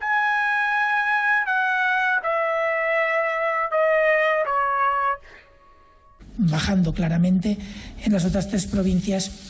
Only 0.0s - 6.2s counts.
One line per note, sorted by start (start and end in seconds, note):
0.00 1.46 G#5
1.46 2.20 F#5
2.23 3.71 E5
3.71 4.45 D#5
4.45 5.19 C#5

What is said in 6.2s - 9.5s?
bajando claramente. En las otras tres provincias